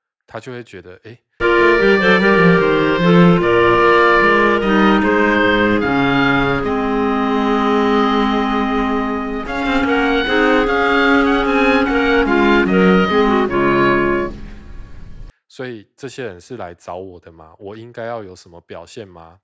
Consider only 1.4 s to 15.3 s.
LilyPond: <<
  \new Staff \with { instrumentName = "oboe" } { \time 4/4 \tempo 4 = 149 d''2. c''4~ | c''4 d''2. | dis''4 c''2 f''4~ | f''4 dis''2.~ |
dis''1 | f''4 fis''2 f''4~ | f''8 fis''8 gis''4 fis''4 f''4 | dis''2 cis''2 | }
  \new Staff \with { instrumentName = "clarinet" } { \time 4/4 ais'4. c''8 ais'2 | a'4 ais'2.~ | ais'4 gis'2.~ | gis'1~ |
gis'1~ | gis'4 ais'4 gis'2~ | gis'2 ais'4 f'4 | ais'4 gis'8 fis'8 f'2 | }
  \new Staff \with { instrumentName = "clarinet" } { \time 4/4 f'4 g'8 a'8 g'2 | f'1 | dis'2. cis'4~ | cis'4 c'2.~ |
c'1 | cis'2 dis'4 cis'4~ | cis'1~ | cis'4 c'4 gis2 | }
  \new Staff \with { instrumentName = "cello" } { \time 4/4 ais8 a8 g8 fis8 g8 f8 dis4 | f4 ais,4 ais4 gis4 | g4 gis4 gis,4 cis4~ | cis4 gis2.~ |
gis1 | cis'8 c'8 ais4 c'4 cis'4~ | cis'4 c'4 ais4 gis4 | fis4 gis4 cis2 | }
>>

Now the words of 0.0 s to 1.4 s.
他就会觉得，诶，